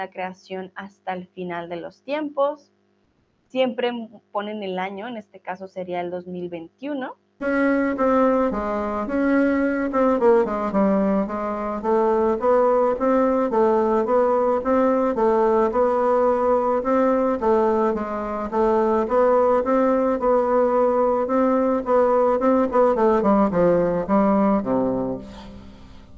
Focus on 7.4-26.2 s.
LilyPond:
\new Staff \with { instrumentName = "bassoon" } { \time 4/4 \tempo 4 = 108 cis'4 c'4 gis4 cis'4~ | cis'8 c'8 ais8 gis8 g4 gis4 | a4 b4 c'4 a4 | b4 c'4 a4 b4~ |
b4 c'4 a4 gis4 | a4 b4 c'4 b4~ | b4 c'4 b4 c'8 b8 | a8 g8 f4 g4 c4 | }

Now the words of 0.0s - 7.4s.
la creación hasta el final de los tiempos. Siempre ponen el año, en este caso sería el 2021,